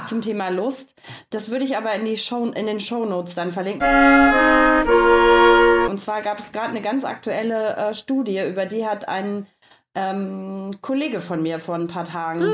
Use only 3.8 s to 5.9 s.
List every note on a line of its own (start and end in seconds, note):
3.80 4.30 C#4
3.80 4.33 C#4
3.80 4.84 G#4
3.80 4.32 F5
4.30 4.82 C4
4.30 4.86 D#4
4.30 4.84 D#5
4.84 5.88 A#3
4.84 5.88 F4
4.84 5.88 A#4
4.84 5.88 C#5